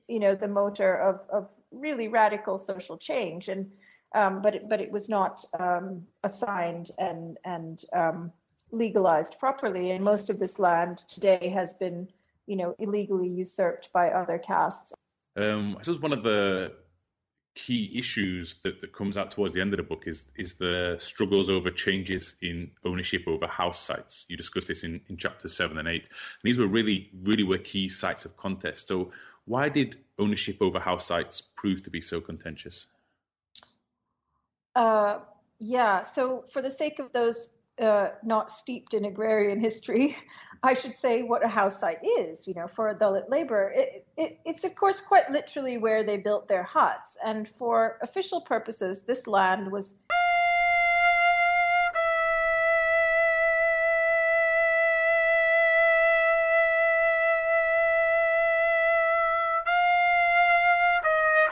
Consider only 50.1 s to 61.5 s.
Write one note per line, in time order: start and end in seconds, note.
50.10 51.92 F5
51.94 59.65 E5
59.65 61.01 F5
61.03 61.48 D#5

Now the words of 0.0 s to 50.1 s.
you know, the motor of, of really radical social change. And um, but it, but it was not um, assigned and and um, legalized properly, and most of this land today has been, you know, illegally usurped by other castes. Um, I suppose one of the key issues that, that comes out towards the end of the book is is the struggles over changes in ownership over house sites. You discuss this in, in chapter seven and eight. And these were really, really were key sites of contest. So why did ownership over house sites prove to be so contentious? Uh, yeah, so for the sake of those uh, not steeped in agrarian history, I should say what a house site is. You know, for a Dalit labor, it, it, it's of course quite literally where they built their huts. And for official purposes, this land was